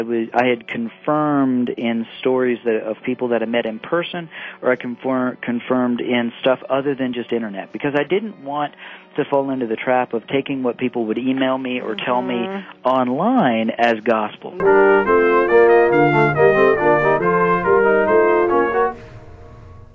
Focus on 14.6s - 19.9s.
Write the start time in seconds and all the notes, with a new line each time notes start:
14.60 G3 D4 G4 A#4
15.04 A3 C4 F4 C5
15.48 A#3 D5
15.68 D#5
15.91 D3 F5
16.11 A3
16.34 G3 A#3 G4 D#5
16.53 A3 C4
16.76 A#3 D4 F4 D5
17.01 D#4 G4
17.17 F3 F4 A4 C5
17.64 G3 A#4
17.83 D#4
18.06 A3 F4 C5
18.47 A#3 C#4 C#5
18.72 F#4 A#4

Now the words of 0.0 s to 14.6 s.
was I had confirmed in stories that of people that I met in person, or I confirm, confirmed in stuff other than just internet, because I didn't want to fall into the trap of taking what people would email me or tell mm-hmm. me online as gospel.